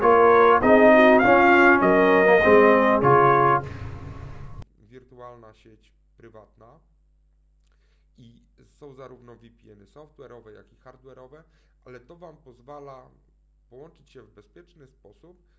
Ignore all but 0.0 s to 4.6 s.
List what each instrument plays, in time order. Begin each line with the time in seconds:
0.00 tuba A#3, trombone F4, horn A#4, trumpet C#5
0.61 tuba C4, trombone D#4, horn G#4, trumpet D#5
0.94 horn F#4
1.18 trombone C#4, tuba C#4, horn F4, trumpet F5
1.81 tuba F#3, horn A#4, trumpet D#5
2.25 trombone A#3
2.42 tuba G#3, trombone C4, horn G#4
3.01 tuba C#3, trombone F4, trumpet C#5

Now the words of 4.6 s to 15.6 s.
wirtualna sieć prywatna i są zarówno VPN-y software'owe, jak i hardware'owe, ale to Wam pozwala połączyć się w bezpieczny sposób